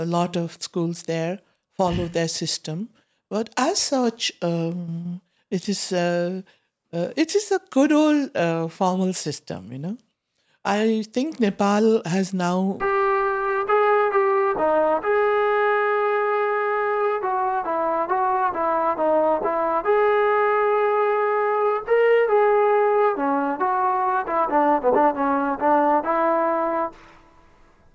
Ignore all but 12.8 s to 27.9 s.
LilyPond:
\new Staff \with { instrumentName = "trombone" } { \time 4/4 \tempo 4 = 136 g'2 gis'4 g'4 | dis'4 gis'2.~ | gis'2 fis'4 e'4 | fis'4 e'4 dis'4 e'4 |
gis'1~ | gis'8 ais'4 gis'2 cis'8~ | cis'8 fis'4. e'8 d'8. b16 d'8 | cis'4 d'4 e'2 | }